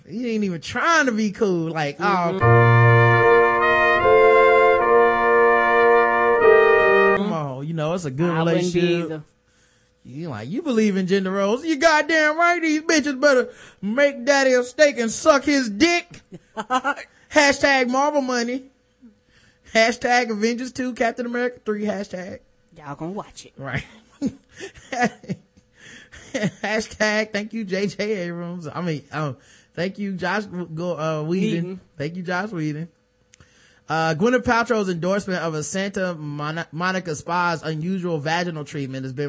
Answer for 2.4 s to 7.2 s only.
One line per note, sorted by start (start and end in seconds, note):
2.40 3.19 A#2
2.40 6.40 F4
2.40 4.00 A#4
2.40 3.60 D5
3.19 3.99 A#3
3.60 4.00 D#5
4.00 4.79 A3
4.00 4.80 C5
4.00 4.80 F5
4.79 6.39 A#3
4.79 7.17 A#4
4.79 6.40 D5
6.40 6.80 A3
6.40 7.17 G4
6.40 7.17 D#5
6.80 7.17 G3